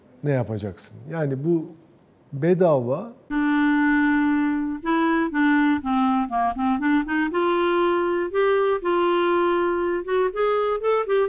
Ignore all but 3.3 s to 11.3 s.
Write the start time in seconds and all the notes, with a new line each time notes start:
3.30 D4
4.82 E4
5.30 D4
5.81 C4
6.28 A#3
6.55 C4
6.79 D4
7.05 D#4
7.30 F4
8.30 G4
8.81 F4
10.04 F#4
10.32 G#4
10.80 A4
11.06 G4